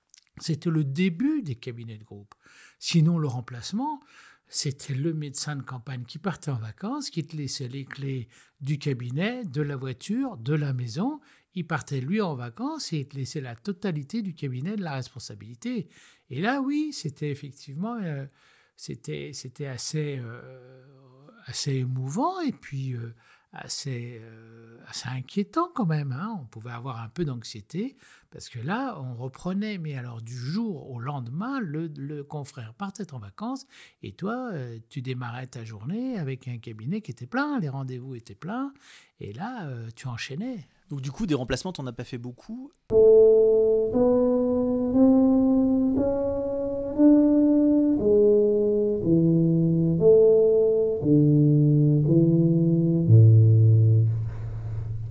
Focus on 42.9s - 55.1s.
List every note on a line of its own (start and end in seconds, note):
42.90 43.92 A3
43.92 44.93 B3
44.93 45.95 C4
45.96 46.95 C#4
46.95 47.97 D4
47.99 49.01 G#3
49.03 49.98 E3
49.98 51.00 A3
51.01 52.03 D3
52.07 53.07 E3
53.07 54.09 A2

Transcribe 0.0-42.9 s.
C'était le début des cabinets de groupe. Sinon, le remplacement, c'était le médecin de campagne qui partait en vacances, qui te laissait les clés du cabinet, de la voiture, de la maison. Il partait lui en vacances et il te laissait la totalité du cabinet de la responsabilité. Et là, oui, c'était effectivement, euh, c'était, c'était assez, euh, assez émouvant et puis euh, assez, euh, assez inquiétant quand même. Hein. On pouvait avoir un peu d'anxiété parce que là, on reprenait, mais alors du jour au lendemain, le, confrère partait en vacances et toi, euh, tu démarrais ta journée avec un cabinet qui était plein, les rendez-vous étaient pleins et là, euh, tu enchaînais. Donc du coup, des remplacements, tu n'en as pas fait beaucoup